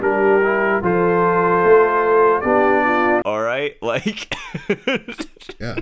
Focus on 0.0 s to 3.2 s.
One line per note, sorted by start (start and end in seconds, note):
0.00 0.80 G3
0.00 0.41 D4
0.00 0.82 G4
0.00 0.82 A#4
0.43 0.83 E4
0.82 1.62 F3
0.82 2.43 F4
0.82 2.42 A4
0.82 2.41 C5
1.63 2.43 A3
2.41 3.22 B3
2.41 3.22 D4
2.41 2.82 G4
2.41 3.21 D5
2.84 3.22 F4